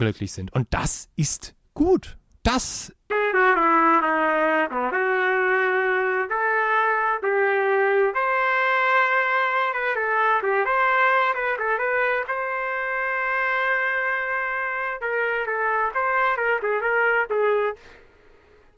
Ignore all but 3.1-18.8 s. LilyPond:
\new Staff \with { instrumentName = "trumpet" } { \time 4/4 \tempo 4 = 131 gis'8 fis'8 e'4 dis'4. b8 | fis'2. a'4~ | a'4 g'2 c''4~ | c''2~ c''8 b'8 a'4 |
g'8 c''4. b'8 a'8 b'4 | c''1~ | c''2 ais'4 a'4 | c''4 ais'8 gis'8 ais'4 gis'4 | }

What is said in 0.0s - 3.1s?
glücklich sind, und das ist gut. Das